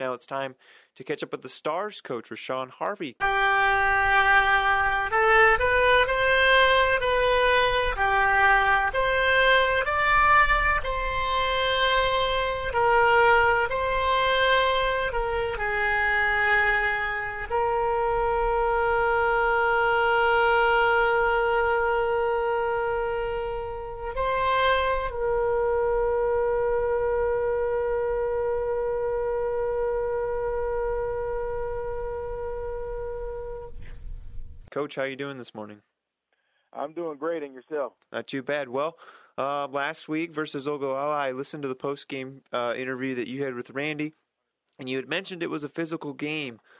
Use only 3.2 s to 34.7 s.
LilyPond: \new Staff \with { instrumentName = "oboe" } { \time 4/4 \tempo 4 = 63 g'2 a'8 b'8 c''4 | b'4 g'4 c''4 d''4 | c''2 ais'4 c''4~ | c''8 ais'8 gis'2 ais'4~ |
ais'1~ | ais'2 c''4 ais'4~ | ais'1~ | ais'1 | }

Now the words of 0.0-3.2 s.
Now it's time to catch up with the Stars coach Rashawn Harvey.